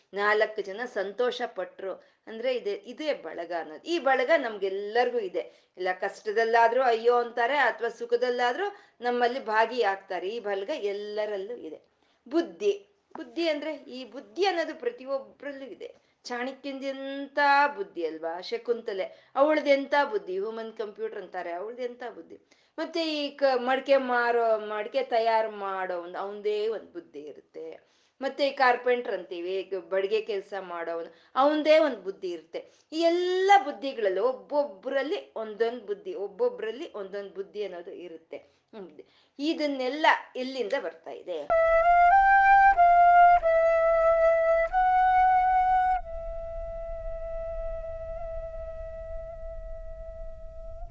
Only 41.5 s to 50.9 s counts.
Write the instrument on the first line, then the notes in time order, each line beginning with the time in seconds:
flute
41.50 E5
41.82 F5
42.10 G5
42.75 F5
43.41 E5
44.70 F#5
45.97 E5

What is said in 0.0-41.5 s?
ನಾಲ್ಕು ಜನ ಸಂತೋಷ ಪಟ್ರು ಅಂದ್ರೆ ಇದೆ, ಇದೇ ಬಳಗ ಅನ್ನೋದು. ಈ ಬಳಗ ನಮ್ಗೆಲ್ಲರಿಗೂ ಇದೆ. ಇಲ್ಲ, ಕಷ್ಟದಲ್ಲಾದ್ರೂ ಅಯ್ಯೋ ಅಂತಾರೆ, ಅಥವಾ ಸುಖದಲ್ಲಾದ್ರೂ ನಮ್ಮಲ್ಲಿ ಭಾಗಿಯಾಗ್ತಾರೆ. ಈ ಬಳಗ ಎಲ್ಲರಲ್ಲೂ ಇದೆ. ಬುದ್ಧಿ. ಬುದ್ಧಿ ಅಂದ್ರೆ ಈ ಬುದ್ಧಿ ಅನ್ನೋದು ಪ್ರತಿಯೊಬ್ಬರಲ್ಲೂ ಇದೆ. ಚಾಣಕ್ಯಂದೆಂತ ಬುದ್ಧಿ ಅಲ್ವಾ? ಶಕುಂತಲೆ. ಅವಳದೆಂತ ಬುದ್ಧಿ? ಹ್ಯೂಮನ್ ಕಂಪ್ಯೂಟರ್ ಅಂತಾರೆ. ಅವಳದೆಂತ ಬುದ್ಧಿ? ಮತ್ತೆ ಈ ಕ, ಮಡಿಕೆ ಮಾರೋ, ಮಡಿಕೆ ತಯಾರು ಮಾಡೋ ಒಂದು ಅವನದೇ ಒಂದು ಬುದ್ಧಿ ಇರುತ್ತೆ. ಮತ್ತೆ ಈ ಕಾರ್ಪೆಂಟರ್ ಅಂತೀವಿ ಬಡಿಗೆ ಕೆಲಸ ಮಾಡೋವನು ಅವನದೇ ಒಂದು ಬುದ್ಧಿ ಇರುತ್ತೆ. ಈ ಎಲ್ಲ ಬುದ್ಧಿಗಳಲ್ಲಿ ಒಬ್ಬೊಬ್ಬರಲ್ಲಿ ಒಂದೊಂದು ಬುದ್ಧಿ ಒಬ್ಬೊಬ್ಬರಲ್ಲಿ ಒಂದೊಂದು ಬುದ್ಧಿ ಅನ್ನೋದು ಇರುತ್ತೆ. ಇದನ್ನೆಲ್ಲ ಎಲ್ಲಿಂದ ಬರ್ತಾ ಇದೆ.